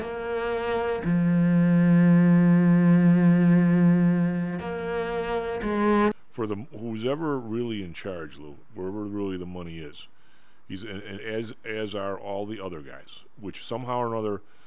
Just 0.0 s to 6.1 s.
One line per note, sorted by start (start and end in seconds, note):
0.00 1.02 A#3
1.04 4.59 F3
4.59 5.61 A#3
5.63 6.12 G#3